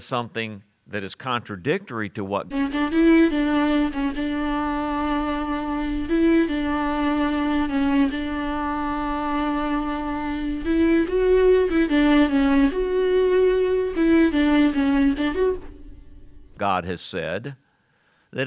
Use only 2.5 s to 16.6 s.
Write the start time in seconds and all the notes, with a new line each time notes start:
2.50 C#4
2.72 D4
2.91 E4
3.31 D4
3.92 C#4
4.15 D4
6.09 E4
6.48 D4
7.69 C#4
8.10 D4
10.65 E4
11.08 F#4
11.69 E4
11.89 D4
12.29 C#4
12.71 F#4
13.95 E4
14.32 D4
14.73 C#4
15.17 D4
15.35 F#4